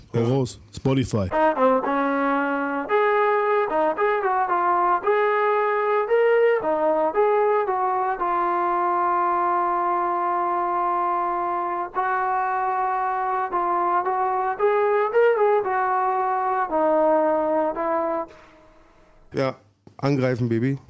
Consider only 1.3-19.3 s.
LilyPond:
\new Staff \with { instrumentName = "trombone" } { \time 4/4 \tempo 4 = 113 dis'8 c'8 cis'2 gis'4~ | gis'8 dis'8 gis'8 fis'8 f'4 gis'4~ | gis'4 ais'4 dis'4 gis'4 | fis'4 f'2.~ |
f'1 | fis'2. f'4 | fis'4 gis'4 ais'8 gis'8 fis'4~ | fis'4 dis'2 e'4 | }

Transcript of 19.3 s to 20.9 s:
Ja, angreifen, Baby.